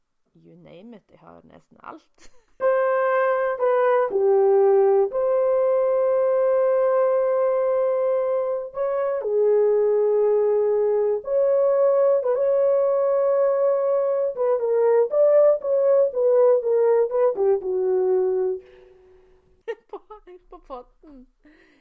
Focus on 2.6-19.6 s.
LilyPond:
\new Staff \with { instrumentName = "horn" } { \time 4/4 \tempo 4 = 120 c''2 b'4 g'4~ | g'4 c''2.~ | c''1~ | c''16 cis''4 gis'2~ gis'8.~ |
gis'4~ gis'16 cis''2 b'16 cis''8~ | cis''2.~ cis''8 b'8 | ais'4 d''4 cis''4 b'4 | ais'4 b'8 g'8 fis'2 | }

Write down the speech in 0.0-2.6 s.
you name it. Jeg har nesten alt